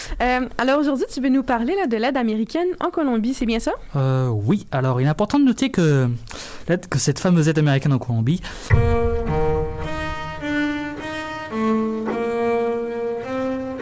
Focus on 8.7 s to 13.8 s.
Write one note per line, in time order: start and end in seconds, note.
8.72 9.28 A#3
9.28 9.84 D#3
9.84 10.40 D#4
10.40 10.97 D4
11.00 11.50 D#4
11.50 12.07 A3
12.11 13.23 A#3
13.23 13.80 C4